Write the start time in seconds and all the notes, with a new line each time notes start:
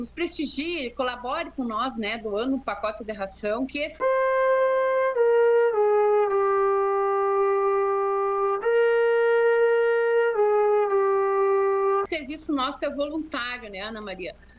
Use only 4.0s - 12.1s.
4.00 C5
5.15 A#4
5.73 G#4
6.30 G4
8.62 A#4
10.35 G#4
10.89 G4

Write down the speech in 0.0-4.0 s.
nos prestigie, colabore com nós, né, doando um pacote de ração, que esse